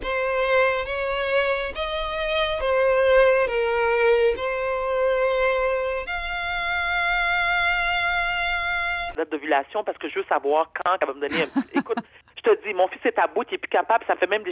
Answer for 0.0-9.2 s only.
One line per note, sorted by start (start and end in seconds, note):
0.02 0.85 C5
0.85 1.72 C#5
1.75 2.60 D#5
2.60 3.47 C5
3.47 4.34 A#4
4.36 6.06 C5
6.06 9.11 F5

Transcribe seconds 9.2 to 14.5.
date d'ovulation parce que je veux savoir quand elle va me donner un Écoute, je te dis, mon fils est à bout, il est plus capable, ça fait même des